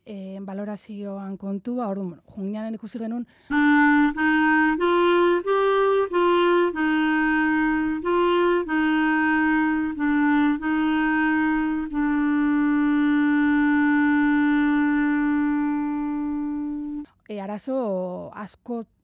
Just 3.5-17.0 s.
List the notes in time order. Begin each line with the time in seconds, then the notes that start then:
3.50 D4
4.14 D#4
4.77 F4
5.44 G4
6.10 F4
6.72 D#4
8.02 F4
8.65 D#4
9.95 D4
10.58 D#4
11.90 D4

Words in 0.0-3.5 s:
E, balorazioan kontua, hor, jungianen ikusi genuen,